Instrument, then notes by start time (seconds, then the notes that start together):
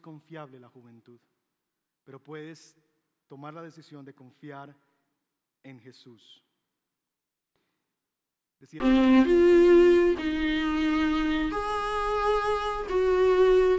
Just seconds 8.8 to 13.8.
viola
8.80 C4
9.25 F4
10.18 D#4
11.51 G#4
12.89 F#4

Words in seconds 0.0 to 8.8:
confiable la juventud, pero puedes tomar la decisión de confiar en Jesús. Decía